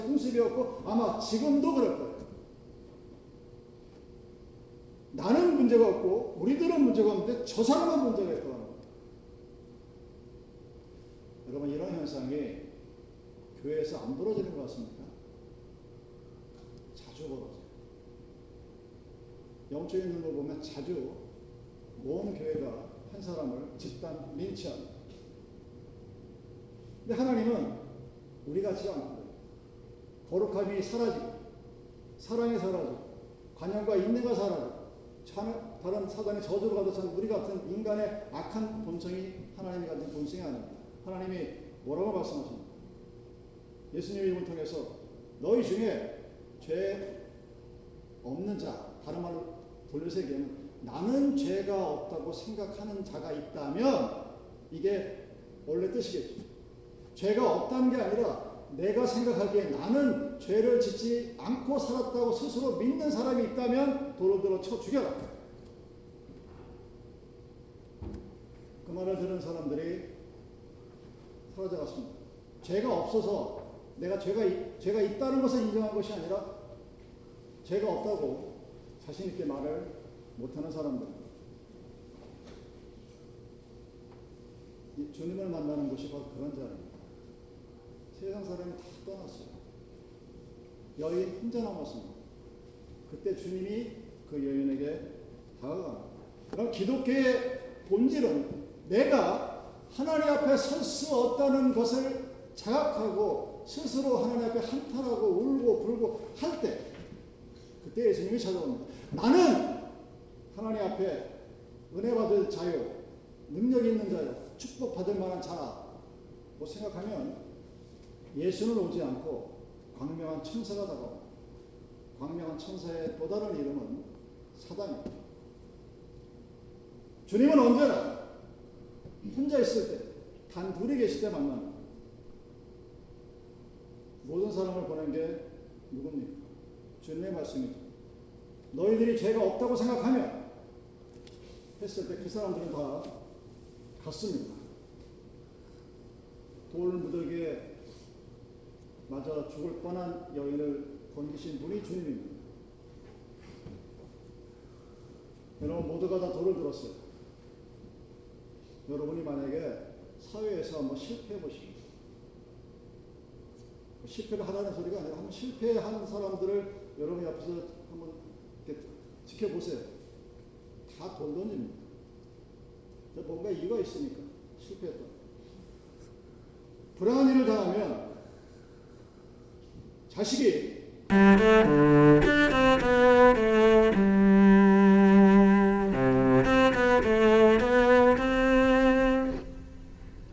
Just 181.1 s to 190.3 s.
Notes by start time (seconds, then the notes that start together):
181.10 G3
181.38 A3
181.65 D3
182.25 D4
182.51 C4
182.80 B3
183.35 A3
183.94 G3
185.92 C3
186.44 C4
186.74 B3
187.03 A3
187.60 B3
188.17 C4